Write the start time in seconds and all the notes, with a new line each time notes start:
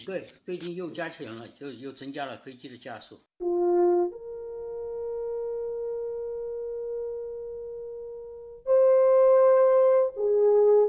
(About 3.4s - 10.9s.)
3.40 F4
4.11 A#4
8.66 C5
10.16 G#4